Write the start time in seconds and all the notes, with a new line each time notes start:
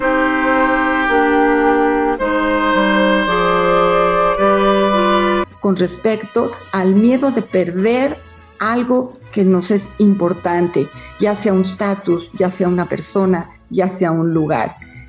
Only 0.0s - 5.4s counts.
0.00 C4 D#4 G4 C5
1.08 A#3 D4 G4
2.18 G#3 D#4 C5
2.74 G3
3.26 F3 G#4 D5
4.36 G3 G4 B4
4.93 F4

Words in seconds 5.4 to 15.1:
con respecto al miedo de perder algo que nos es importante, ya sea un estatus, ya sea una persona, ya sea un lugar.